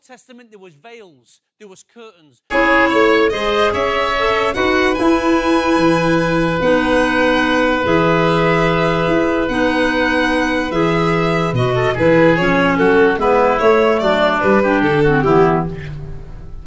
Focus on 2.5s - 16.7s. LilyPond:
<<
  \new Staff \with { instrumentName = "violin" } { \time 4/4 \tempo 4 = 146 cis''2 dis''4 e''4~ | e''4 fis''4 gis''2~ | gis''2 fis''2~ | fis''4 e''2.~ |
e''4 fis''2. | e''2 dis''4 b'4 | cis''4 a'4 b'4 cis''4 | d''4 b'4 a'4 g'4 | }
  \new Staff \with { instrumentName = "oboe" } { \time 4/4 gis'4 cis''4 c''4 cis''4~ | cis''4 b'2.~ | b'1~ | b'1~ |
b'1~ | b'2~ b'8 a'8 gis'4~ | gis'4 fis'4 e'2 | d'4. g'4 fis'8 e'4 | }
  \new Staff \with { instrumentName = "clarinet" } { \time 4/4 e'2 gis'2 | a'4 fis'4 e'2~ | e'2 dis'2~ | dis'4 gis'2.~ |
gis'4 dis'2. | gis'2 fis'4 e'4 | cis'2 b4 a4~ | a4 g8 d'4 c'8 b4 | }
  \new Staff \with { instrumentName = "tuba" } { \time 4/4 cis'4 a4 gis4 cis'4~ | cis'4 dis'4 e'2 | e2 b2~ | b4 e2. |
e'4 b2. | e2 b,4 e4 | f4 fis4 gis4 a4 | fis4 g4 d4 e4 | }
>>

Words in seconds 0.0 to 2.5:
Testament, there was veils, there was curtains,